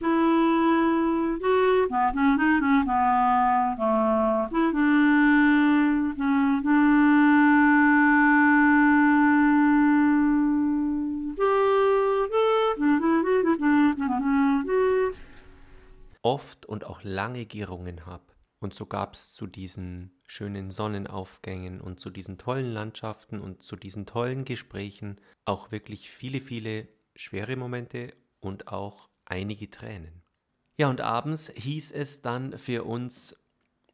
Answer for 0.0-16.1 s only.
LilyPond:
\new Staff \with { instrumentName = "clarinet" } { \time 4/4 \tempo 4 = 127 e'2. fis'4 | b8 cis'8 dis'8 cis'8 b2 | a4. e'8 d'2~ | d'4 cis'4 d'2~ |
d'1~ | d'1 | g'2 a'4 d'8 e'8 | fis'8 e'16 d'8. cis'16 b16 cis'4 fis'4 | }